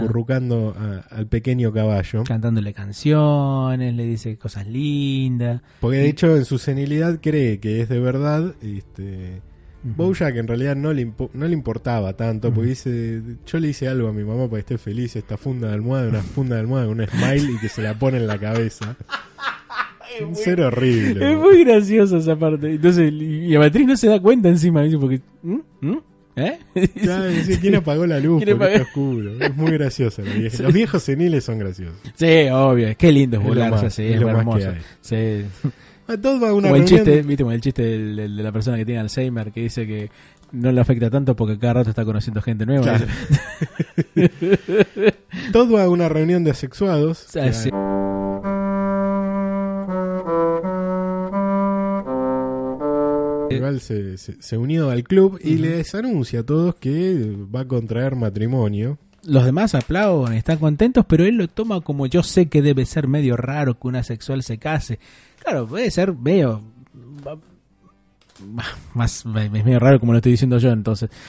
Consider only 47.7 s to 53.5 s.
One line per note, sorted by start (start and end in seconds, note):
47.70 48.41 G2
48.42 49.86 G3
49.86 50.22 F#3
50.24 50.60 E3
50.61 51.30 F#3
51.30 52.03 G3
52.03 52.75 C3
52.78 53.50 D3